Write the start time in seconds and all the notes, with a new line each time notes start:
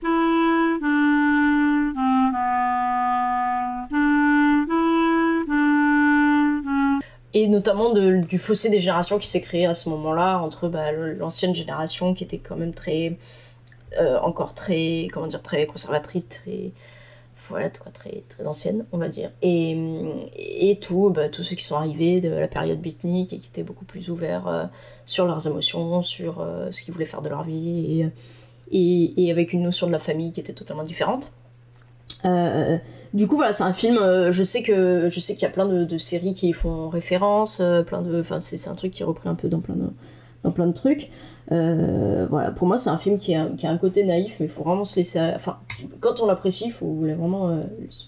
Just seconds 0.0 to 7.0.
0.02 E4
0.80 D4
1.94 C4
2.31 B3
3.90 D4
4.66 E4
5.46 D4
6.62 C#4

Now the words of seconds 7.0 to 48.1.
et notamment de- du fossé des générations qui s'est créé à ce moment-là entre bah, l'ancienne génération qui était quand même très euh, encore très comment dire très conservatrice très voilà très très ancienne on va dire et et tout bah, tous ceux qui sont arrivés de la période beatnik et qui étaient beaucoup plus ouverts euh, sur leurs émotions sur euh, ce qu'ils voulaient faire de leur vie et, et, avec une notion de la famille qui était totalement différente euh, du coup, voilà, c'est un film. je sais que je sais qu'il y a plein de, séries qui font référence, plein de. Enfin, c'est c'est un truc qui est repris un peu dans plein de dans plein de trucs. Euh, voilà, pour moi, c'est un film qui a, qui a un côté naïf, mais il faut vraiment se laisser. Enfin, quand on l'apprécie, il faut vraiment euh,